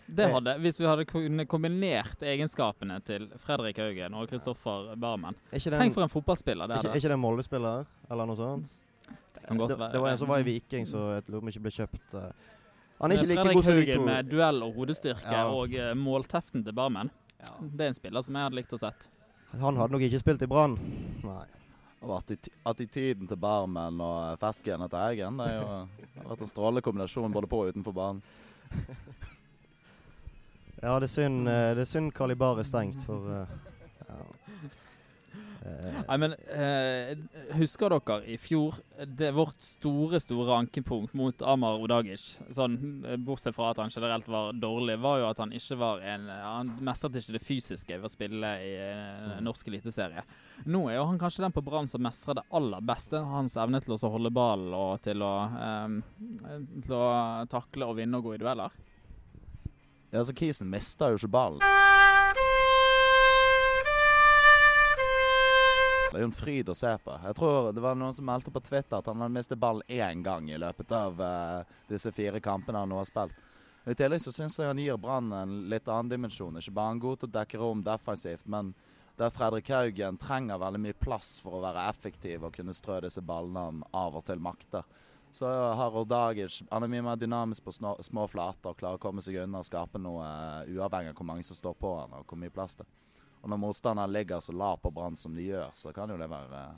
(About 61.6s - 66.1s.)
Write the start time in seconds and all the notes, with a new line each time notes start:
61.60 G4
62.35 C5
63.84 D5
64.97 C5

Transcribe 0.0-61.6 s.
Det hadde, hvis vi hadde kombinert egenskapene til Fredrik Haugen og Kristoffer Barmen Tenk for en fotballspiller det er. Ikke, ikke det en Molde-spiller, eller noe sånt? Det kan godt det, være. det var en som var i Viking, så jeg lurer på om ikke ble kjøpt. eh. Han er ikke like Fredrik god som de Haugen to. med duell og hodestyrke Ja. og eh, målteften til Barmen. Ja. Det er en spiller som jeg hadde likt å sett. Han hadde nok ikke spilt i Brann. Nei. Og attityden til Barmen og fersken etter Eggen, det det har vært en strålende kombinasjon både på og utenfor banen. Ja, det er synd, eh, det er synd Kalibar er stengt, for eh, ja. Eh, Nei, men eh, Husker dere i fjor det vårt store store ankepunkt mot Amar Odagic, sånn, eh, bortsett fra at han generelt var dårlig, var jo at han ikke var en Han mestret ikke det fysiske ved å spille i eh, norsk eliteserie. Nå er jo han kanskje den på Brann som mestrer det aller beste. Hans evne til å holde ballen og til å, eh, til å takle og vinne og gå i dueller. Ja, så Kisen mista jo ikke ballen.